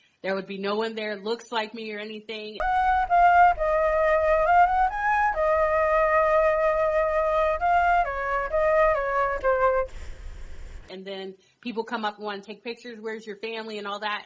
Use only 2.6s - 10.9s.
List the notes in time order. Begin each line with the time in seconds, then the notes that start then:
2.60 F#5
3.09 F5
3.57 D#5
4.46 F5
4.66 F#5
4.89 G#5
5.34 D#5
7.59 F5
8.04 C#5
8.50 D#5
8.94 C#5
9.42 C5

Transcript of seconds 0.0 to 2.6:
there would be no one there looks like me or anything.